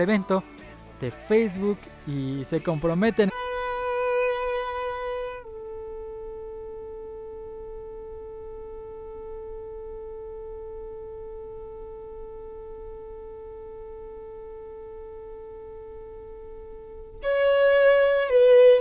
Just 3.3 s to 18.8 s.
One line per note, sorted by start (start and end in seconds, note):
3.30 5.42 B4
5.42 17.21 A4
17.22 18.29 C#5
18.29 18.80 B4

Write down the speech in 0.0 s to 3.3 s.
evento de Facebook y se comprometen